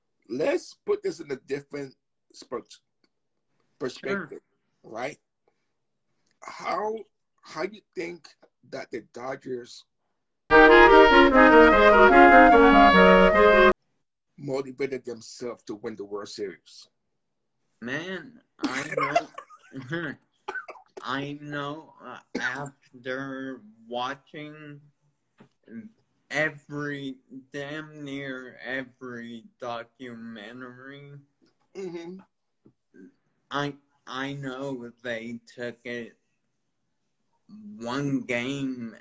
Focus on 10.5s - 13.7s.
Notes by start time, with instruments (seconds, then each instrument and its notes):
10.50 bassoon D#3, clarinet D#4, oboe G4, flute A#4
10.67 clarinet F4, oboe G#4
10.87 bassoon D#4, clarinet G4, oboe A#4
11.09 bassoon C#4, clarinet F4
11.30 bassoon C4, clarinet D#4, oboe G#4, flute D#5
11.50 bassoon A#3, oboe A#4
11.71 bassoon G#3, clarinet G#4, oboe C5
11.91 clarinet F#4, oboe A#4
12.07 bassoon C#4, clarinet F4, oboe G#4, flute F5
12.29 bassoon C4, clarinet D#4
12.50 bassoon A#3, clarinet C#4, oboe C#5
12.61 flute F#5
12.71 bassoon G#3, flute F5
12.92 bassoon F#3, clarinet A#4, flute D#5
13.32 bassoon G#3, clarinet G#4, oboe C5
13.53 clarinet F#4